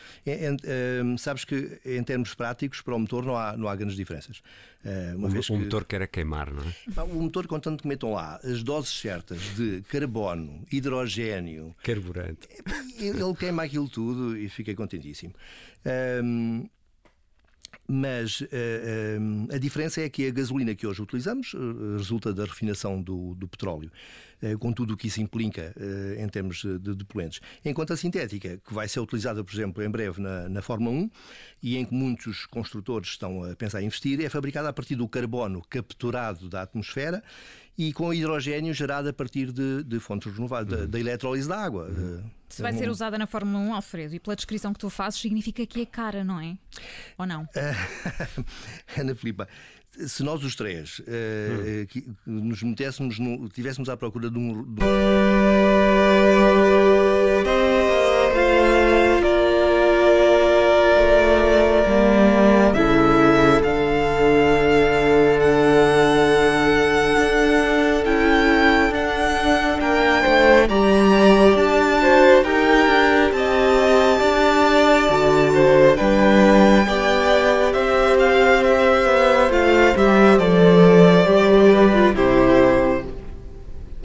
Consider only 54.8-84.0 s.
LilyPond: <<
  \new Staff \with { instrumentName = "violin" } { \time 4/4 \tempo 4 = 68 d''2. dis''4 | f''4 d''2.~ | d''4 e''4 f''2 | fis''2. g''4 |
fis''4 g''4 ais''4 a''4 | g''4 a''2. | g''2 e''8 f''8 e''4 | f''8 e''8 d''2 c''4 | }
  \new Staff \with { instrumentName = "violin" } { \time 4/4 b'2. c''4~ | c''4 ais'2.~ | ais'4 a'2.~ | a'1~ |
a'4 ais'8 c''8 d''4. c''8 | ais'4 dis''4 d''4. c''8 | b'4 d''4 c''2~ | c''2~ c''8 b'8 g'4 | }
  \new Staff \with { instrumentName = "viola" } { \time 4/4 g'1 | f'1 | ais4 e'4 d'2~ | d'2. e'4 |
d'2 g'4. fis'8 | g'2. fis'4 | d'4 g'2. | f'8 g'8 a'4 g'8. f'16 e'4 | }
  \new Staff \with { instrumentName = "cello" } { \time 4/4 g2. c'8 ais8 | a4 ais2 a4 | g4 cis4 d2~ | d2 d'4 cis'4 |
d'4 ais8 a8 g4 d'4 | dis'8 d'8 c'4 d'4 d4 | g4 b4 c'4. b8 | a8 g8 f4 g4 c4 | }
>>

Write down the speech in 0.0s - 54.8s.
É- é- hum, sabes que, em termos práticos, para o motor não há, não há grandes diferenças. Uh, uma O, vez o que- motor quer a queimar, não é? O motor, contanto que metam lá as doses certas de carbono, hidrogênio, Carburante. ele queima aquilo tudo e fica contentíssimo. Ahm, mas ah, ahm, a diferença é que a gasolina que hoje utilizamos ah, resulta da refinação do, do petróleo, com tudo o que isso implica em termos de, de poluentes. Enquanto a sintética, que vai ser utilizada, por exemplo, em breve na, na Fórmula 1 e em que muitos construtores estão a pensar em investir, é fabricada a partir do carbono capturado da atmosfera e com hidrogênio gerado a partir de, de fontes renováveis, da, da eletrólise da água. Ah, Se vai ser usada na Fórmula 1, Alfredo, e pela descrição que tu fazes, significa que é cara, não é? Ou não? Ana Filipa, se nós os três eh, que nos metéssemos, no, tivéssemos à procura de um, de